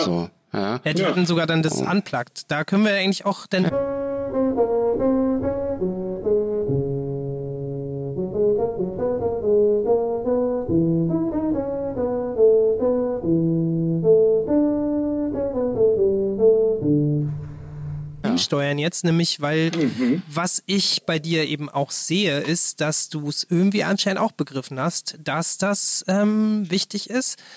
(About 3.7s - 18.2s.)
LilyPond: \new Staff \with { instrumentName = "tuba" } { \time 4/4 \tempo 4 = 142 cis'4. c'8 ais4 c'4 | cis'4 fis4 gis4 cis4~ | cis2~ cis8 fis8 gis8 ais8 | fis8 b8 ais8 gis4 ais4 b8~ |
b8 e4 e'8 dis'8 cis'4 b8~ | b8 a4 b4 e4.~ | e8 a4 d'2 cis'8 | b8 a8 g4 a4 d4 | }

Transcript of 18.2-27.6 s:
hinsteuern jetzt, nämlich weil Mhm. was ich bei dir eben auch sehe, ist, dass du es irgendwie anscheinend auch begriffen hast, dass das ähm, wichtig ist,